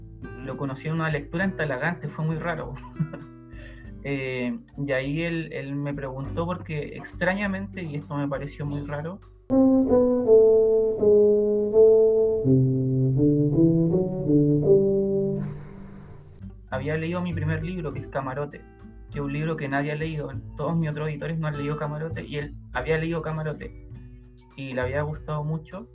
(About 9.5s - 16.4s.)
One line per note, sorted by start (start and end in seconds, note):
9.50 9.87 C4
9.89 10.25 B3
10.25 10.98 A3
10.99 11.72 G#3
11.72 12.44 A3
12.44 13.16 C3
13.16 13.52 D3
13.54 13.91 E3
13.91 14.25 F#3
14.25 14.62 D3
14.65 15.38 G3